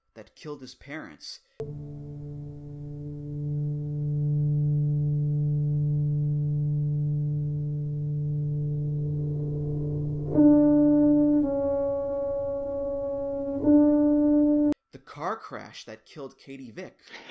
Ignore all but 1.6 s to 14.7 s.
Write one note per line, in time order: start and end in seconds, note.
1.60 10.33 D3
10.34 11.42 D4
11.42 13.60 C#4
13.63 14.72 D4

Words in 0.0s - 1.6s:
that killed his parents,